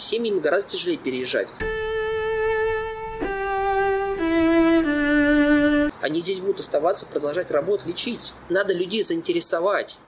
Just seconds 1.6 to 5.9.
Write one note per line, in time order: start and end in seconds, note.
1.60 3.21 A4
3.24 4.18 G4
4.18 4.83 E4
4.83 5.89 D4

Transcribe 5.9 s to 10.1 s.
Они здесь будут оставаться, продолжать работать, лечить. Надо людей заинтересовать.